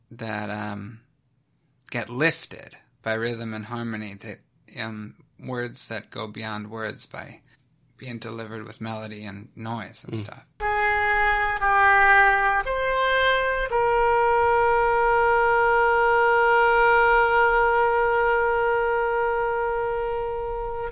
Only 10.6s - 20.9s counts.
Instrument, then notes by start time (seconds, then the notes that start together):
oboe
10.60 G#4
11.60 G4
12.65 C5
13.70 A#4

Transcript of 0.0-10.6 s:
that um, get lifted by rhythm and harmony. That um, words that go beyond words by being delivered with melody and noise and stuff.